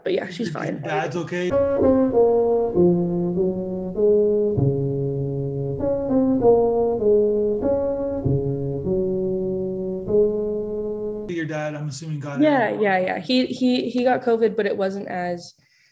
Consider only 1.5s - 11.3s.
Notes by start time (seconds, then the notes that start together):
1.50 C#4
1.82 C4
2.12 A#3
2.75 F3
3.35 F#3
3.95 G#3
4.56 C#3
5.79 C#4
6.09 C4
6.41 A#3
6.99 G#3
7.61 C#4
8.25 C#3
8.84 F#3
10.07 G#3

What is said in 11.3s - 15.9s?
Your dad i'm assuming got yeah it. yeah yeah. He he he got covid but it wasn't as